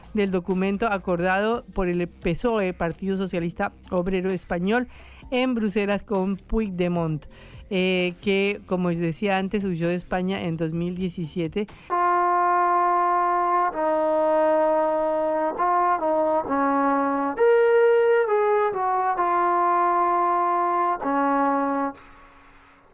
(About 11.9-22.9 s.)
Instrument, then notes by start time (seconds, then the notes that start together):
trombone
11.90 F4
13.72 D#4
15.57 F4
15.99 D#4
16.47 C#4
17.37 A#4
18.27 G#4
18.73 F#4
19.16 F4
21.03 C#4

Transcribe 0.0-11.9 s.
del documento acordado por el PSOE, Partido Socialista Obrero Español, en Bruselas con Puigdemont. Eh, que, como decía antes, huyó de España en 2017